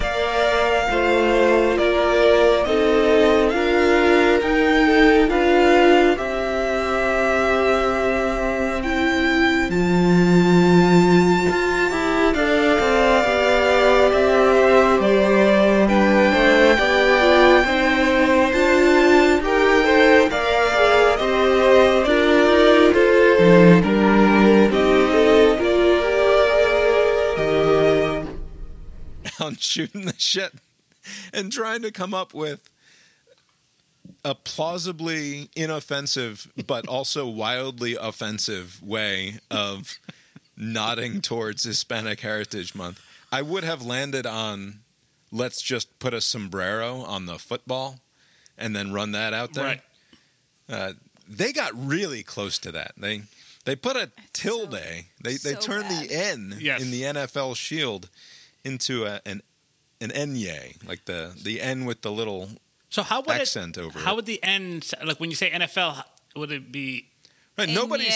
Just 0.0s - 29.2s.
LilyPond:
<<
  \new Staff \with { instrumentName = "violin" } { \time 4/4 \tempo 4 = 68 f''2 d''4 dis''4 | f''4 g''4 f''4 e''4~ | e''2 g''4 a''4~ | a''2 f''2 |
e''4 d''4 g''2~ | g''4 a''4 g''4 f''4 | dis''4 d''4 c''4 ais'4 | dis''4 d''2 dis''4 | }
  \new Staff \with { instrumentName = "violin" } { \time 4/4 d''4 c''4 ais'4 a'4 | ais'4. a'8 b'4 c''4~ | c''1~ | c''2 d''2~ |
d''8 c''4. b'8 c''8 d''4 | c''2 ais'8 c''8 d''4 | c''4 ais'4 a'4 ais'4 | g'8 a'8 ais'2. | }
  \new Staff \with { instrumentName = "viola" } { \time 4/4 ais'4 f'2 dis'4 | f'4 dis'4 f'4 g'4~ | g'2 e'4 f'4~ | f'4. g'8 a'4 g'4~ |
g'2 d'4 g'8 f'8 | dis'4 f'4 g'8 a'8 ais'8 gis'8 | g'4 f'4. dis'8 d'4 | dis'4 f'8 g'8 gis'4 g'4 | }
  \new Staff \with { instrumentName = "cello" } { \time 4/4 ais4 a4 ais4 c'4 | d'4 dis'4 d'4 c'4~ | c'2. f4~ | f4 f'8 e'8 d'8 c'8 b4 |
c'4 g4. a8 b4 | c'4 d'4 dis'4 ais4 | c'4 d'8 dis'8 f'8 f8 g4 | c'4 ais2 dis4 | }
>>